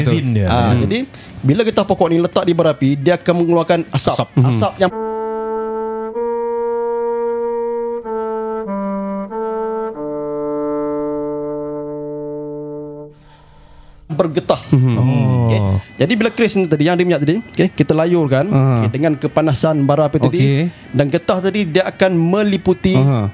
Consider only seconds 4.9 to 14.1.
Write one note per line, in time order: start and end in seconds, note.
4.90 6.13 A3
6.13 8.02 A#3
8.03 8.65 A3
8.65 9.28 G3
9.29 9.92 A3
9.93 13.08 D3